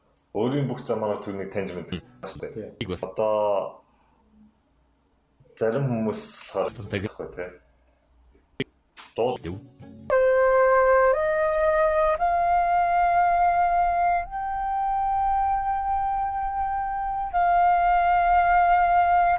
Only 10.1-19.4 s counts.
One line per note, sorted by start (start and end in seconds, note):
10.10 11.13 C5
11.13 12.16 D#5
12.18 14.24 F5
14.24 17.32 G5
17.32 19.39 F5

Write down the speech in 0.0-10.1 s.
Өөрийн бүх замаараа түүнийг таньж шүү. Нэг бас Одоо зарим хүмүүс Таг- харахгүй тийм. Дууд дэв.